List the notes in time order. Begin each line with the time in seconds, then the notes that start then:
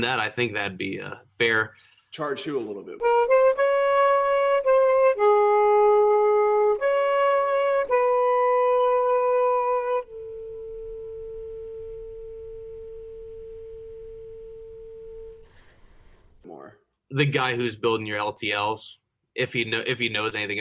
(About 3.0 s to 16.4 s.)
3.00 A#4
3.27 C5
3.55 C#5
4.63 C5
5.15 G#4
6.78 C#5
7.88 B4
10.03 A4